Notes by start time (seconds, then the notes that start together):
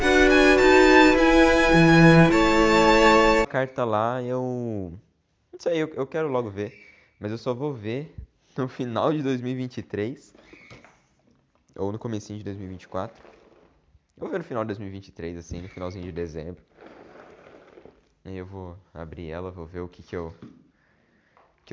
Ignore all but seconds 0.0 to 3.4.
0.00 D4 F#4 B4 F#5
0.30 G#5
0.57 D#4 A5
1.14 E4 G#5
1.73 E3
2.31 A3 C#5 A5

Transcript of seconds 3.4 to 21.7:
carta lá, eu. Não sei, eu, eu quero logo ver. Mas eu só vou ver no final de 2023. Ou no comecinho de 2024. Eu vou ver no final de 2023, assim, no finalzinho de dezembro. Aí eu vou abrir ela, vou ver o que que eu. que